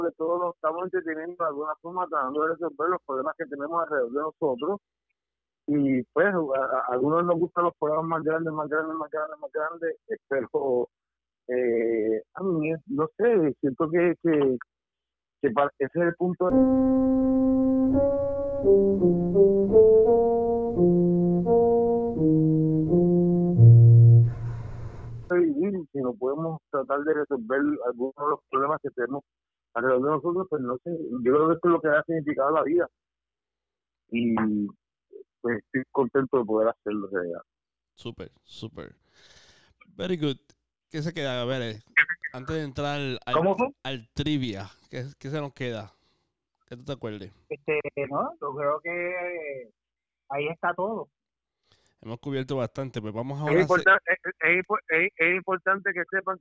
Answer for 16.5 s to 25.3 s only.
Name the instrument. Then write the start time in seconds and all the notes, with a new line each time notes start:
tuba
16.50 C4
17.93 C#4
18.63 G3
19.00 F3
19.33 G3
19.71 A3
20.05 A#3
20.76 F3
21.45 A#3
22.15 D#3
22.90 F3
23.56 A#2